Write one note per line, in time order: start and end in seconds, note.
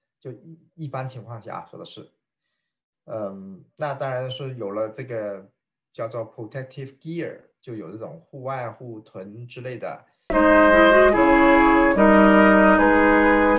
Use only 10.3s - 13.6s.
10.30 11.15 G#3
10.30 10.71 D#4
10.30 11.12 C5
10.30 11.14 D#5
10.72 10.90 E4
10.90 11.11 F#4
11.12 11.95 C#3
11.12 11.95 E4
11.12 11.94 G#4
11.12 11.97 C#5
11.95 12.77 G3
11.95 13.58 D#4
11.95 12.78 A#4
11.95 12.78 D#5
12.78 13.58 G#3
12.78 13.58 G#4
12.78 13.58 B4